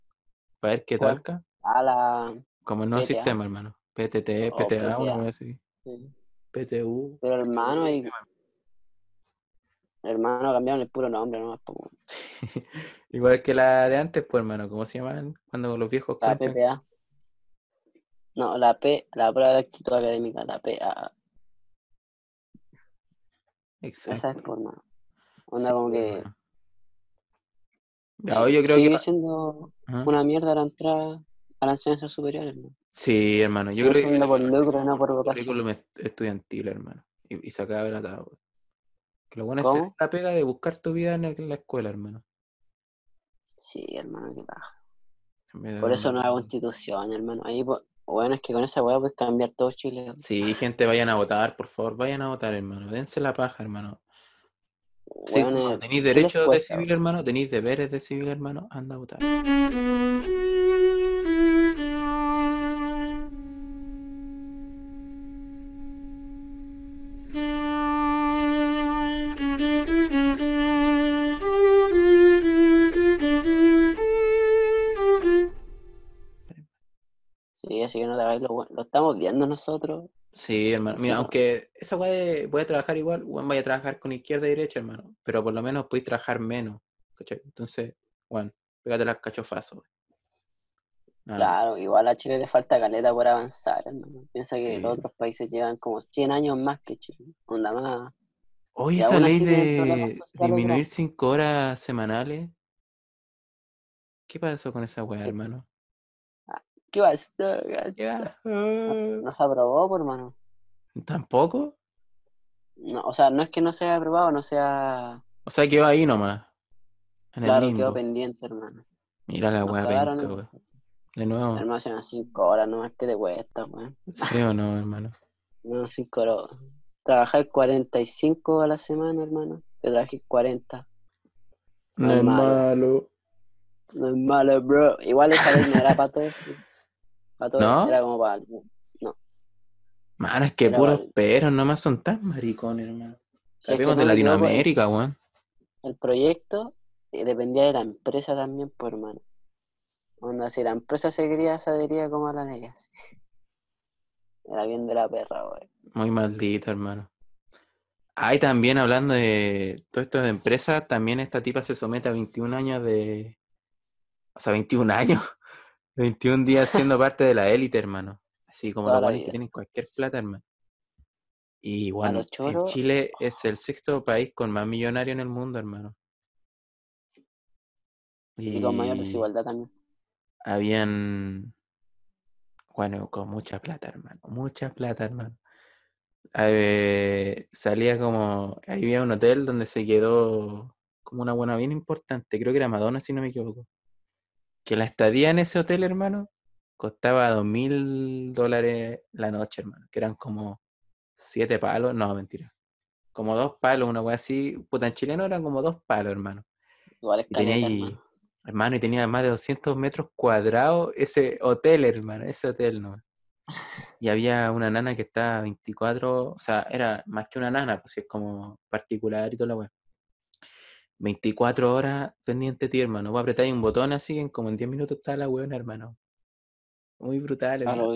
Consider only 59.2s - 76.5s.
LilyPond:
\new Staff \with { instrumentName = "viola" } { \time 4/4 \tempo 4 = 118 d'8 cis'8 b4 fis'2 | e'4 d'2. | cis'1~ | cis'1 |
d'1 | cis'8 d'8 e'8 cis'8 d'2 | g'4 f'4 e'4 f'8 d'8 | e'4 a'2 g'8 f'8 | }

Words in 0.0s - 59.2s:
para ver qué talca. A la... Como el nuevo PTA. sistema, hermano. PTT, Oh, PTA, una cosa así. PTU. Pero hermano, y... hermano, cambiaron el puro nombre nomás. Igual que la de antes, pues, hermano. ¿Cómo se llaman? Cuando los viejos La. PPA. No, la P, la prueba de actitud académica, la PA. Exacto. Esa es por hermano. Onda Sí, como que. Ya, yo creo sigue que. siendo Ajá. una mierda la entrada a la enseñanza superior, hermano. Sí, hermano. Yo Sigue creo que. siendo por lucro no por vocación. estudiantil, hermano. Y, y se acaba el atado. Que lo bueno es ¿Cómo? la pega de buscar tu vida en, el- en la escuela, hermano. Sí, hermano, qué paja. Por eso una- nueva constitución, hermano. Ahí, po- bueno, es que con esa weá puedes cambiar todo Chile. Sí, gente, vayan a votar, por favor, vayan a votar, hermano. Dense la paja, hermano. Sí, tenéis ¿qué les derechos de civil, hermano. Tenéis deberes de civil, hermano. Anda a votar.